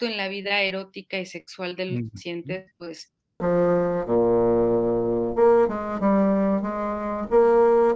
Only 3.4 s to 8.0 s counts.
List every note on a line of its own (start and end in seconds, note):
3.40 4.05 F3
4.05 5.35 A#2
5.35 5.67 A#3
5.67 6.00 G#3
6.00 6.62 G3
6.62 7.27 G#3
7.30 7.95 A#3